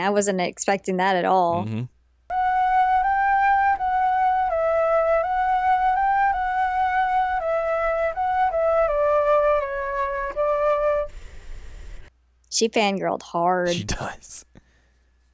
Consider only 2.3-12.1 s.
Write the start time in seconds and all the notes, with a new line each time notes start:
2.30 F#5
3.03 G5
3.77 F#5
4.50 E5
5.22 F#5
5.96 G5
6.32 F#5
7.40 E5
8.14 F#5
8.51 E5
8.88 D5
9.60 C#5
10.35 D5